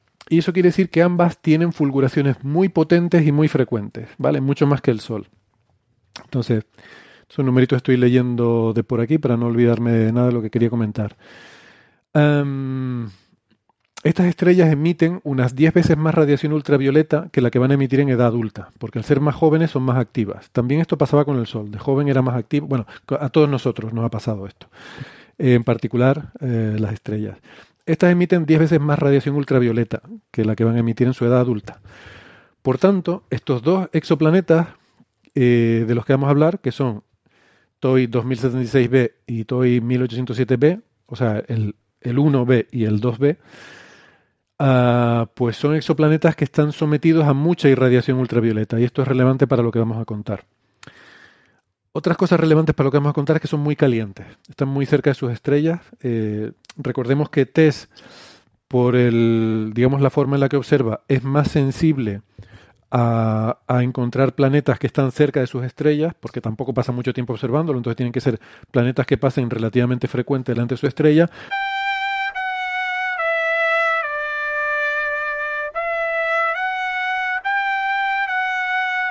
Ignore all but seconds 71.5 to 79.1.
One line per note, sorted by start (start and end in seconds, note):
71.50 72.33 G5
72.34 73.17 F#5
73.17 74.02 E5
74.02 75.71 D5
75.74 76.55 E5
76.55 77.39 F#5
77.43 78.27 G5
78.27 79.10 F#5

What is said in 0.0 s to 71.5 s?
y eso quiere decir que ambas tienen fulguraciones muy potentes y muy frecuentes, ¿vale? Mucho más que el Sol. Entonces, son numeritos estoy leyendo de por aquí para no olvidarme de nada de lo que quería comentar. Um, estas estrellas emiten unas 10 veces más radiación ultravioleta que la que van a emitir en edad adulta, porque al ser más jóvenes son más activas. También esto pasaba con el Sol, de joven era más activo, bueno, a todos nosotros nos ha pasado esto, en particular eh, las estrellas. Estas emiten 10 veces más radiación ultravioleta que la que van a emitir en su edad adulta. Por tanto, estos dos exoplanetas eh, de los que vamos a hablar, que son TOI 2076b y TOI 1807b, o sea, el, el 1b y el 2b, uh, pues son exoplanetas que están sometidos a mucha irradiación ultravioleta y esto es relevante para lo que vamos a contar. Otras cosas relevantes para lo que vamos a contar es que son muy calientes, están muy cerca de sus estrellas. Eh, recordemos que TESS, por el, digamos, la forma en la que observa, es más sensible a, a, encontrar planetas que están cerca de sus estrellas, porque tampoco pasa mucho tiempo observándolo, entonces tienen que ser planetas que pasen relativamente frecuente delante de su estrella,